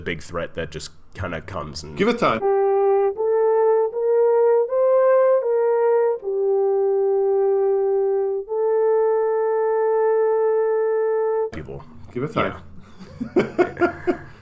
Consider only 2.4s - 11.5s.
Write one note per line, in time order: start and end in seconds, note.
2.40 3.14 G4
3.16 3.92 A4
3.92 4.68 A#4
4.68 5.42 C5
5.42 6.18 A#4
6.22 8.47 G4
8.47 11.50 A4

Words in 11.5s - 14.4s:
People, give it time. Yeah.